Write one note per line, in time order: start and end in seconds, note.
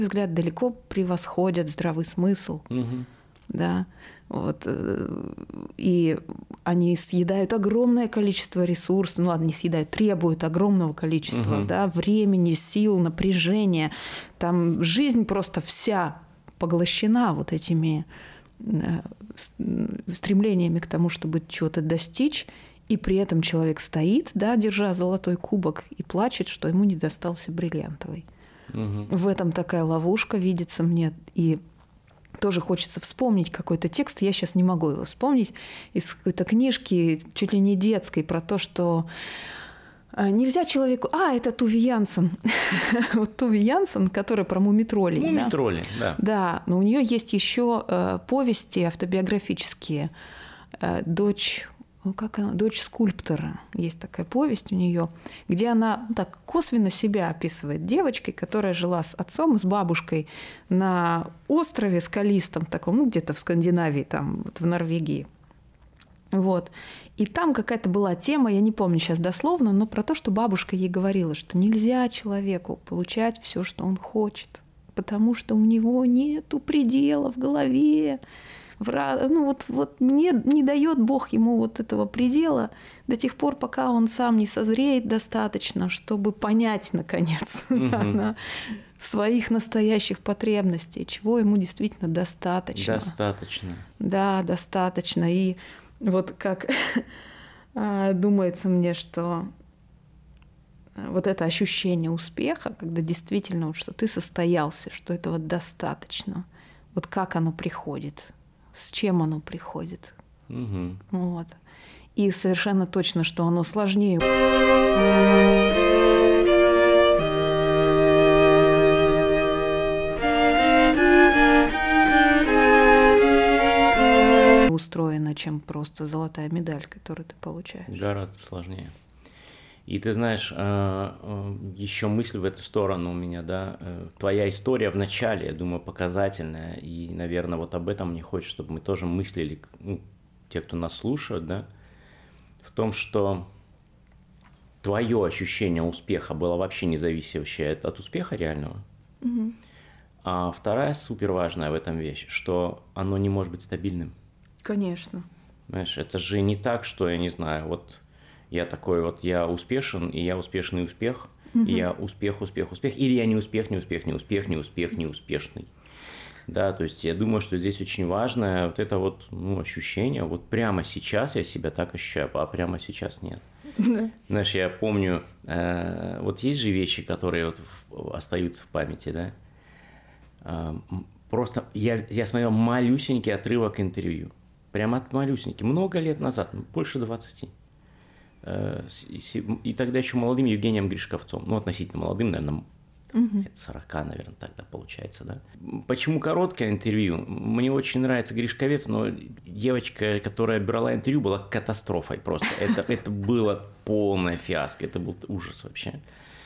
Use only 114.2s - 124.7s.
114.20 114.94 C4
114.20 115.68 G4
114.20 114.93 C5
114.20 116.45 D#5
114.94 115.69 G3
114.94 115.71 A#4
115.72 116.44 A3
115.72 117.19 F4
115.72 116.47 C5
116.44 117.18 A#3
116.44 122.45 A#4
116.44 117.19 D5
117.18 120.16 D#3
117.18 120.19 G4
117.18 120.19 D#5
120.16 120.54 A#3
120.16 120.59 D4
120.16 120.95 F5
120.57 120.94 C4
120.57 120.96 D#4
120.94 121.31 D4
120.94 121.33 F4
120.94 121.71 G#5
121.31 121.69 A#3
121.31 121.68 D4
121.68 123.18 D#4
121.68 122.07 D#4
121.68 122.46 G5
122.09 122.45 D4
122.45 123.17 C4
122.45 123.58 G#4
122.45 123.20 G#5
123.17 123.93 C#4
123.17 124.69 F5
123.58 123.95 A#4
123.94 124.69 A3
123.94 124.69 C4
123.94 124.69 C5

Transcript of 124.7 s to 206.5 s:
устроено, чем просто золотая медаль, которую ты получаешь. Гораздо сложнее. И ты знаешь, э, э, еще мысль в эту сторону у меня, да, э, твоя история в начале, я думаю, показательная, и, наверное, вот об этом мне хочется, чтобы мы тоже мыслили, ну, те, кто нас слушают, да, в том, что твое ощущение успеха было вообще не зависящее от успеха реального. Угу. А вторая супер важная в этом вещь, что оно не может быть стабильным. Конечно. Знаешь, это же не так, что я не знаю, вот я такой вот, я успешен, и я успешный успех, угу. и я успех, успех, успех, или я не успех, не успех, не успех, не успех, не успешный. Да, то есть я думаю, что здесь очень важно вот это вот ну, ощущение, вот прямо сейчас я себя так ощущаю, а прямо сейчас нет. Да. Знаешь, я помню, э, вот есть же вещи, которые вот в, остаются в памяти, да. Э, просто я, я смотрел малюсенький отрывок интервью, прямо от малюсенький, много лет назад, ну, больше 20. Э, и тогда еще молодым Евгением Гришковцом, ну, относительно молодым, наверное, Угу. Это 40, наверное, тогда получается, да. Почему короткое интервью? Мне очень нравится Гришковец, но девочка, которая брала интервью, была катастрофой просто. Это, это было полная фиаско, это был ужас вообще.